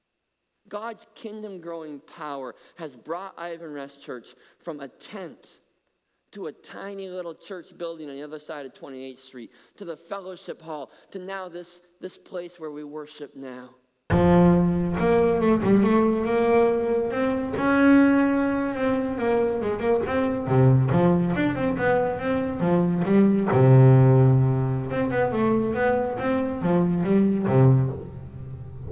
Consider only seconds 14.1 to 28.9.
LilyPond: \new Staff \with { instrumentName = "double bass" } { \time 4/4 \tempo 4 = 139 f2 ais4 a8 g8 | a4 ais2 c'4 | cis'2~ cis'8. c'4 ais16~ | ais8. gis8 ais8 c'4 c4 f16~ |
f8. d'8 c'8 b4 c'4 f16~ | f8. g4 c2~ c16~ | c4 c'8 b8 a4 b4 | c'4 f4 g4 c4 | }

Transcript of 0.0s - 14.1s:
God's kingdom growing power has brought Ivanrest Church from a tent to a tiny little church building on the other side of 28th Street, to the fellowship hall, to now this, this place where we worship now.